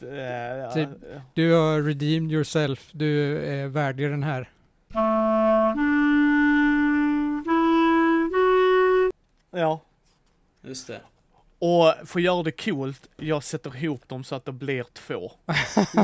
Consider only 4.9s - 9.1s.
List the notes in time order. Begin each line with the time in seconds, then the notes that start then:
4.94 A3
5.74 D4
7.45 E4
8.30 F#4